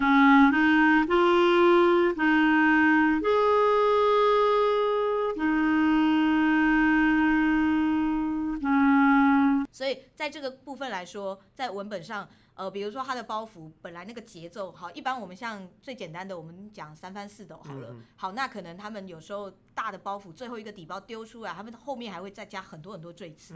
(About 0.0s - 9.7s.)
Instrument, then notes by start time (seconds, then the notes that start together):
clarinet
0.00 C#4
0.51 D#4
1.07 F4
2.15 D#4
3.21 G#4
5.36 D#4
8.61 C#4